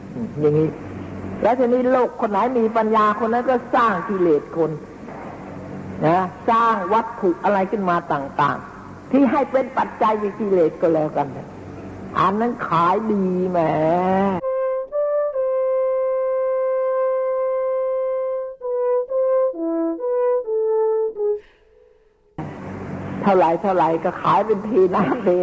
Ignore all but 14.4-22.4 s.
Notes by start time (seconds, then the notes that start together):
14.40 C5
14.91 D5
15.33 C5
18.60 B4
19.08 C5
19.53 E4
19.98 B4
20.44 A4
21.15 G#4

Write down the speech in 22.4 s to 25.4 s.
เท่าไรเท่าไรก็ขายเป็นทีน้ำเท